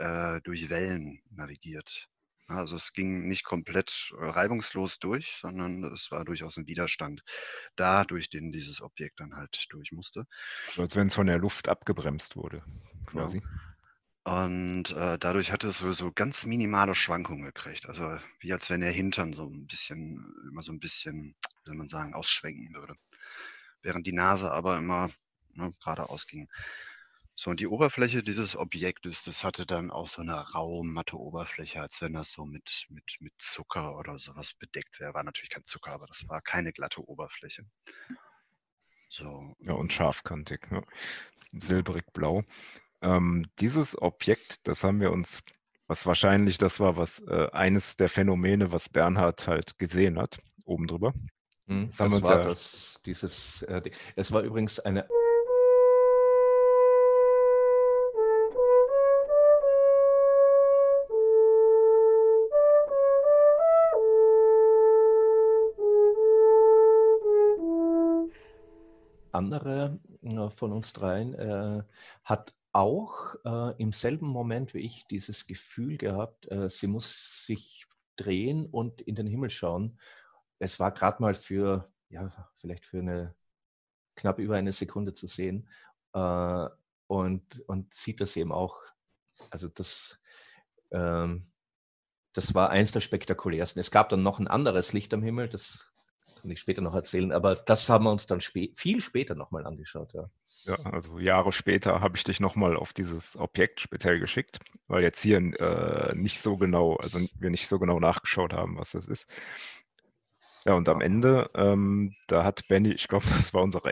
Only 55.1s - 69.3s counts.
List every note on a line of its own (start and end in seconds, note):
55.10 55.46 A#4
55.46 58.14 B4
58.14 58.50 A4
58.55 58.88 B4
58.88 59.24 C#5
59.28 59.61 D5
59.61 61.05 C#5
61.09 62.51 A4
62.51 62.87 D5
62.87 63.23 C#5
63.23 63.58 D5
63.58 63.93 E5
63.93 65.74 A4
65.78 66.14 G#4
66.14 67.21 A4
67.21 67.57 G#4
67.57 68.29 E4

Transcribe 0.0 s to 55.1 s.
äh, durch Wellen navigiert. Also es ging nicht komplett äh, reibungslos durch, sondern es war durchaus ein Widerstand da, durch den dieses Objekt dann halt durch musste. So als wenn es von der Luft abgebremst wurde, quasi. Ja. Und äh, dadurch hatte es so, ganz minimale Schwankungen gekriegt. Also wie als wenn der Hintern so ein bisschen, immer so ein bisschen, wie soll man sagen, ausschwenken würde. Während die Nase aber immer ne, geradeaus ging. So, und die Oberfläche dieses Objektes, das hatte dann auch so eine raue, matte Oberfläche, als wenn das so mit, mit, mit Zucker oder sowas bedeckt wäre. War natürlich kein Zucker, aber das war keine glatte Oberfläche. So. Ja, und scharfkantig, ja. silbrig blau. Ähm, dieses Objekt, das haben wir uns, was wahrscheinlich das war, was äh, eines der Phänomene, was Bernhard halt gesehen hat, oben drüber. Hm, das, das war ja das, dieses, äh, es war übrigens eine